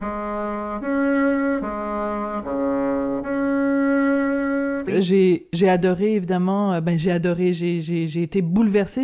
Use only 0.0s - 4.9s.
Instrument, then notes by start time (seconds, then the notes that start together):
bassoon
0.00 G#3
0.81 C#4
1.61 G#3
2.43 C#3
3.22 C#4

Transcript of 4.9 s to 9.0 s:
J'ai j'ai adoré évidemment. euh, Ben j'ai adoré. J'ai été bouleversée.